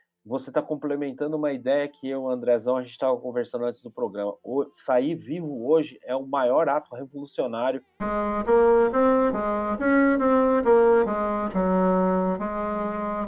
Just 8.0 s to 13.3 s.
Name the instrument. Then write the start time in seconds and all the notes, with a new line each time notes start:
bassoon
8.00 G#3
8.46 A#3
8.92 C4
9.32 G#3
9.79 C#4
10.19 C4
10.64 A#3
11.05 G#3
11.54 F#3
12.38 G#3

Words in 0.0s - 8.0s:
você está complementando uma ideia que eu, Andrezão, a gente estava conversando antes do programa. O, sair vivo hoje é o maior ato revolucionário